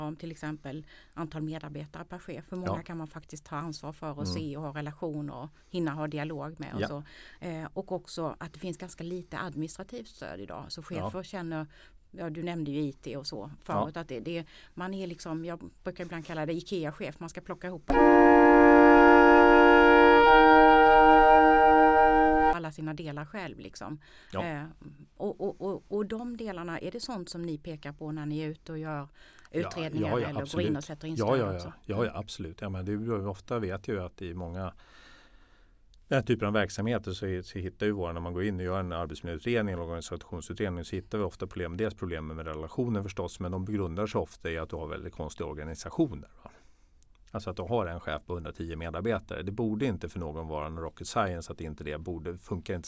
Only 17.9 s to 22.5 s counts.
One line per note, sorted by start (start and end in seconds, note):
17.90 20.25 D4
17.90 20.22 F4
17.90 22.53 A#4
17.90 20.21 G#5
20.22 22.53 D#4
20.22 22.53 G5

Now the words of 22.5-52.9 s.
alla sina delar själv. Liksom. Ja. Eh, och, och, och, och de delarna, är det sånt som ni pekar på när ni är ute och gör utredningar Ja, ja, eller går absolut. in och sätter in Ja, stöd ja, ja, ja, ja absolut. Ja, men det ofta vet jag ju att i många den här typen av verksamheter så, så hittar ju våra, när man går in och gör en arbetsmiljöutredning eller organisationsutredning så hittar vi ofta problem. Dels problemen med relationen förstås men de grundar sig ofta i att du har väldigt konstiga organisationer. Va? Alltså att du har en chef på 110 medarbetare. Det borde inte för någon vara en rocket science att inte det borde, funkar inte